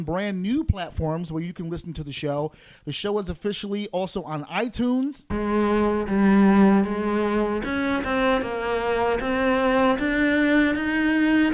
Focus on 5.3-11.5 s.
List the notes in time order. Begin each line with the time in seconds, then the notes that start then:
5.30 G#3
6.07 G3
6.84 G#3
7.64 C#4
8.04 C4
8.41 A#3
9.20 C4
9.98 D4
10.75 D#4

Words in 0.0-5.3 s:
brand new platforms where you can listen to the show. The show is officially also on iTunes.